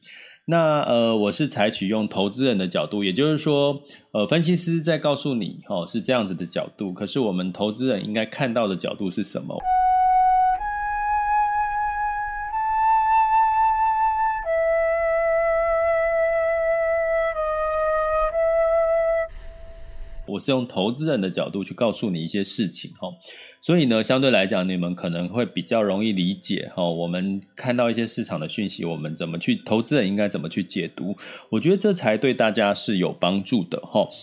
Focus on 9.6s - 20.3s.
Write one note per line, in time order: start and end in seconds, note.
9.60 10.57 F#5
10.57 12.50 G#5
12.50 14.44 A5
14.44 17.34 E5
17.34 18.31 D#5
18.31 19.28 E5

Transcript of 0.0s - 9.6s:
那呃，我是采取用投资人的角度，也就是说，呃，分析师在告诉你，哦，是这样子的角度。可是我们投资人应该看到的角度是什么？